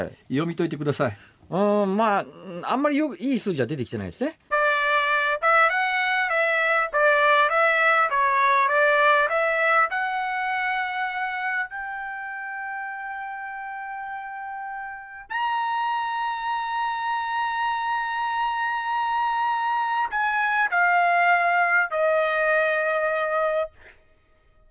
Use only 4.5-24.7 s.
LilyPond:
\new Staff \with { instrumentName = "trumpet" } { \time 4/4 \tempo 4 = 100 d''4. e''8 fis''4 e''4 | d''4 e''4 cis''4 d''4 | e''4 fis''2. | g''1~ |
g''2 ais''2~ | ais''1~ | ais''2 gis''4 f''4~ | f''4 dis''2. | }